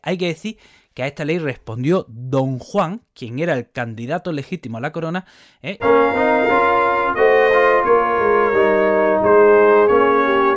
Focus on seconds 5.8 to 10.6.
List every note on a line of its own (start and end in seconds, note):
5.80 6.12 A#3
5.80 6.15 C#4
5.80 7.15 A#4
5.80 7.14 F5
6.12 6.46 C4
6.12 6.49 D#4
6.49 7.15 C#4
6.49 7.17 F4
7.14 7.83 A3
7.14 7.51 F#4
7.14 7.85 C5
7.14 7.83 D#5
7.53 8.53 F4
7.84 8.19 A#3
7.84 9.22 A#4
7.84 9.20 C#5
8.19 8.52 G#3
8.52 9.20 G3
8.52 9.88 D#4
9.22 9.89 G#3
9.22 10.24 G#4
9.22 9.87 C5
9.87 10.56 A#3
9.87 10.56 C#4
9.87 10.56 C#5
10.24 10.56 G4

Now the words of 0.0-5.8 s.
Hay que decir que a esta ley respondió don Juan, quien era el candidato legítimo a la corona, ¿eh?